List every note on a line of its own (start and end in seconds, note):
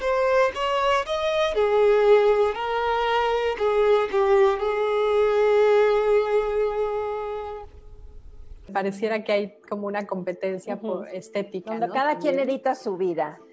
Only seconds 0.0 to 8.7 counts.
0.00 0.51 C5
0.55 1.05 C#5
1.05 1.54 D#5
1.54 2.54 G#4
2.54 3.56 A#4
3.58 4.09 G#4
4.11 4.59 G4
4.59 7.64 G#4